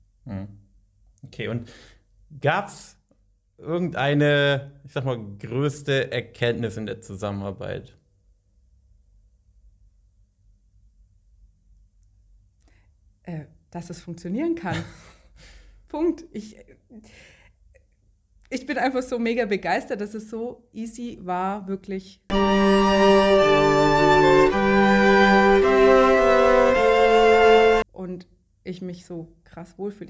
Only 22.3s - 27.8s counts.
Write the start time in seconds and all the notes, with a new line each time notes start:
22.30 G3 G4 D5 A#5
23.38 D3 A5
23.97 F#4
24.21 C5
24.50 G3 G4 B4 G5
25.62 C4 C5 E5
26.17 B3
26.74 A3 A4 F5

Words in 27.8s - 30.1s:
Und ich mich so krass wohlfühle.